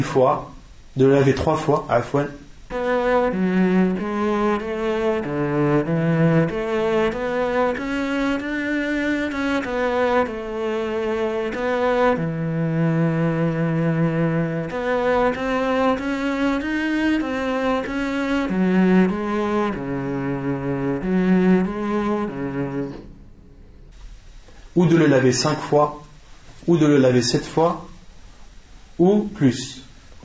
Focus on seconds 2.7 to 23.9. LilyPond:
\new Staff \with { instrumentName = "cello" } { \time 4/4 \tempo 4 = 95 b4 fis4 gis4 a4 | d4 e4 a4 b4 | cis'4 d'4. cis'8 b4 | a2 b4 e4~ |
e2. b4 | c'4 cis'4 dis'4 c'4 | cis'4 fis4 gis4 cis4~ | cis4 fis4 gis4 cis4 | }